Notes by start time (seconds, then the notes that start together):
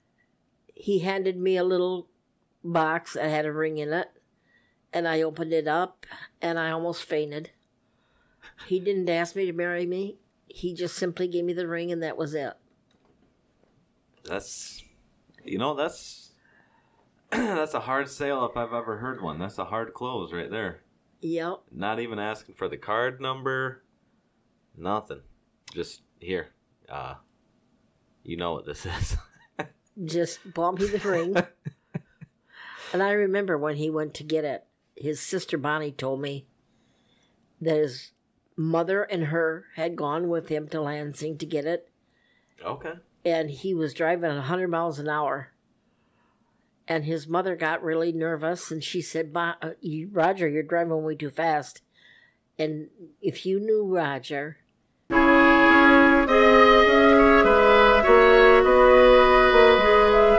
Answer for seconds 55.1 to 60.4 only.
55.10 C#3 E4 G#4 C#5
55.67 C#4
56.26 C4 G#4 D#5
56.86 C#4 E5
57.18 C#5
57.44 G#3 B4
58.02 A#3 F#4 C#5
58.63 B3 B4 D#5
59.52 A#3
59.77 G#3 G#4
60.12 E5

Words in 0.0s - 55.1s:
he handed me a little box that had a ring in it, and I opened it up, and I almost fainted. He didn't ask me to marry me. He just simply gave me the ring, and that was it. That's you know that's that's a hard sale if I've ever heard one. That's a hard close right there. Yep. Not even asking for the card number. Nothing. Just here. Uh you know what this is. Just bought me the ring. and I remember when he went to get it, his sister Bonnie told me that his mother and her had gone with him to Lansing to get it, okay. and he was driving 100 miles an hour. And his mother got really nervous, and she said, "Bo- uh, Roger, you're driving way too fast. And if you knew Roger,